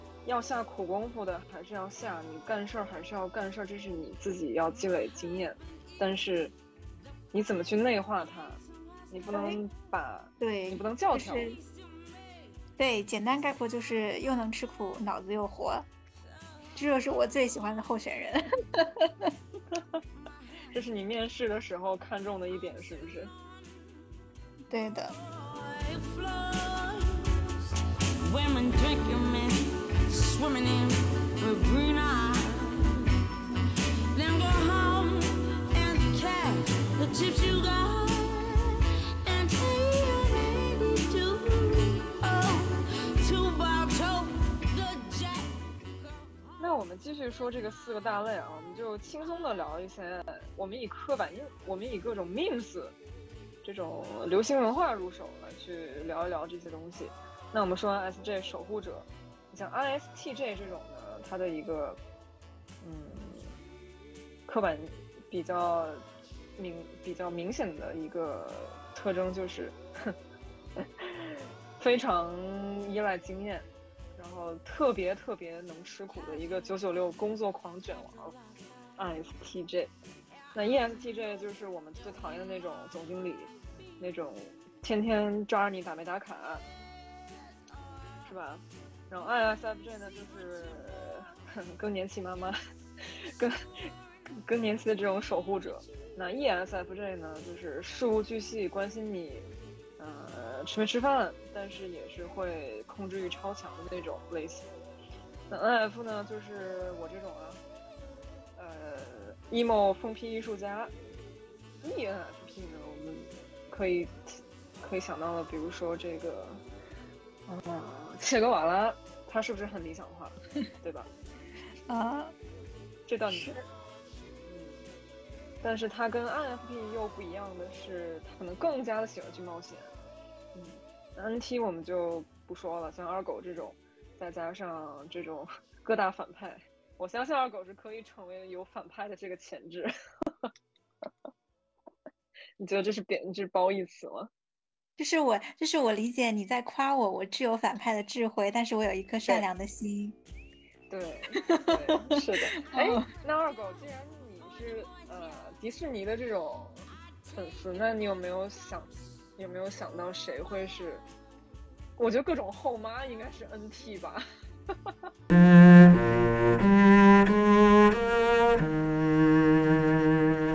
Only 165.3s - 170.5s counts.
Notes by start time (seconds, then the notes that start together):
165.30 F3
165.93 A#2
166.60 G3
167.27 G#3
167.92 A#3
168.59 D#3